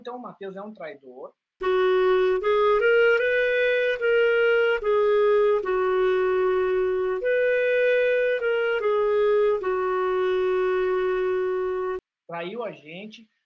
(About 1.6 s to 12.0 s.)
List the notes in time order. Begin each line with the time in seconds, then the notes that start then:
1.61 F#4
2.41 G#4
2.80 A#4
3.19 B4
3.99 A#4
4.81 G#4
5.63 F#4
7.21 B4
8.40 A#4
8.80 G#4
9.60 F#4